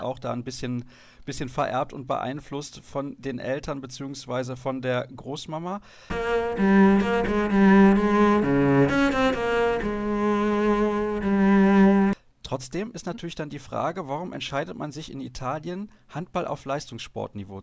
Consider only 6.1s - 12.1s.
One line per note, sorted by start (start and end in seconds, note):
6.10 6.57 A#3
6.58 7.00 G3
7.00 7.24 A#3
7.27 7.50 G#3
7.50 7.96 G3
7.96 8.43 G#3
8.43 8.89 C#3
8.89 9.12 C#4
9.12 9.33 C4
9.33 9.80 A#3
9.82 11.21 G#3
11.21 12.13 G3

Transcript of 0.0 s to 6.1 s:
auch da ein bisschen, bisschen vererbt und beeinflusst von den Eltern beziehungsweise von der Großmama.